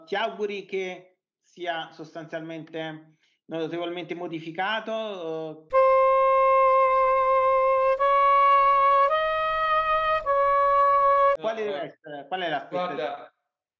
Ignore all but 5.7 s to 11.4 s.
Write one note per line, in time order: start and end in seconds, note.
5.72 7.97 C5
7.97 9.09 C#5
9.09 10.22 D#5
10.23 11.36 C#5